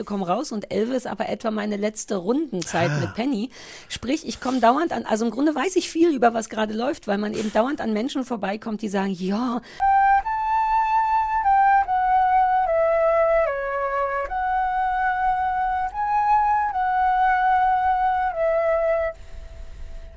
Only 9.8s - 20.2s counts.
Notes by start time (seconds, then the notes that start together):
9.80 G5
10.23 A5
11.43 G5
11.85 F#5
12.66 E5
13.46 C#5
14.28 F#5
15.92 G#5
16.71 F#5
18.32 E5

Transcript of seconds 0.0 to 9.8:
kommen raus. Und 11 ist aber etwa meine letzte Rundenzeit Ah. mit Penny. Sprich, ich komme dauernd an, also im Grunde weiß ich viel über was gerade läuft, weil man eben dauernd an Menschen vorbeikommt, die sagen, ja,